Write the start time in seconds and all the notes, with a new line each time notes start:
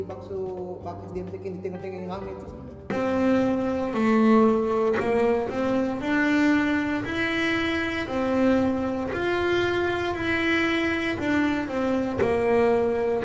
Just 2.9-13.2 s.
2.90 C4
3.93 A3
4.99 A#3
5.49 C4
6.00 D4
7.04 E4
8.07 C4
9.13 F4
10.14 E4
11.19 D4
11.67 C4
12.21 A#3